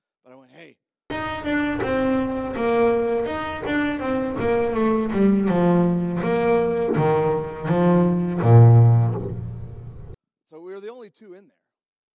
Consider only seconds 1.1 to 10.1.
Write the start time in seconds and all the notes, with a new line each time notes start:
1.10 D#4
1.44 D4
1.82 C4
2.56 A#3
3.26 D#4
3.66 D4
3.99 C4
4.39 A#3
4.74 A3
5.11 G3
5.48 F3
6.23 A#3
6.96 D#3
7.68 F3
8.41 A#2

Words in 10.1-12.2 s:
So we were the only two in there.